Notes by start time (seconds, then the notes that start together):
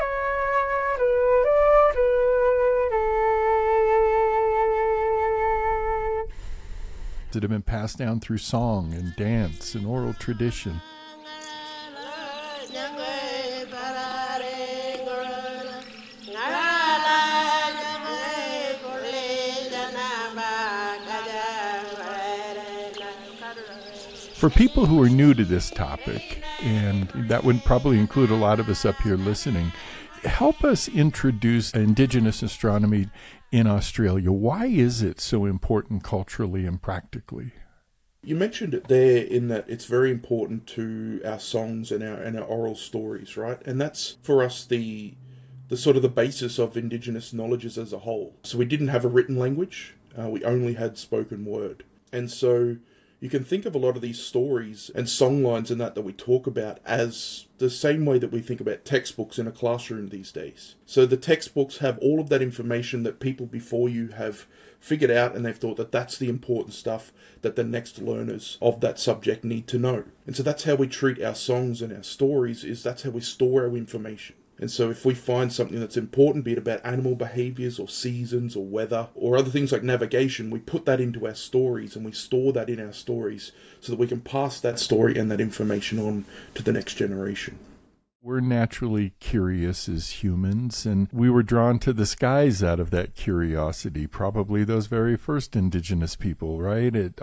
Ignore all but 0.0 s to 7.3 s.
0.00 C#5
0.97 B4
1.44 D5
1.94 B4
2.90 A4